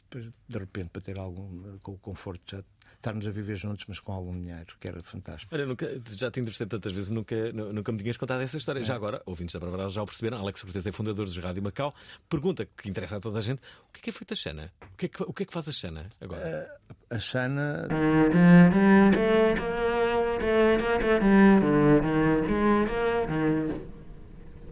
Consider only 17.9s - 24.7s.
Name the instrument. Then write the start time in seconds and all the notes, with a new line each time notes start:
cello
17.90 D#3
18.32 F3
18.71 G3
19.15 A3
19.57 A#3
20.41 A3
20.79 A#3
21.01 A3
21.20 G3
21.61 D3
22.02 D#3
22.48 G#3
22.87 A#3
23.28 D#3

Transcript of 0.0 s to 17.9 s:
de repente, para ter algum, com o conforto já estarmos a viver juntos, mas com algum dinheiro, que era fantástico. Olha, nunca, já te entrevistei tantas vezes, nunca, nu- nunca me tinhas contado essa história. Já agora, ouvintes da Bravaral já o perceberam. Alex Cortez é fundador dos Rádio Macau. Pergunta que interessa a toda a gente: o que é que é feito a Xana? O que é que, o que, é que faz a Xana agora? A Xana